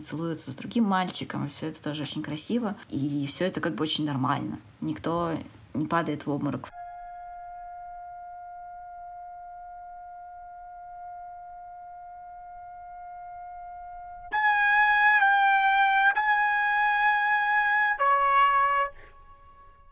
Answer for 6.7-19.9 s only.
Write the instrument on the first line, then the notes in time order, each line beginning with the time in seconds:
trumpet
6.70 F5
14.31 G#5
15.20 G5
16.14 G#5
17.98 C#5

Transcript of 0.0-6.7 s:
целуются с другим мальчиком, и все это тоже очень красиво, и все это как бы очень нормально. Никто не падает в обморок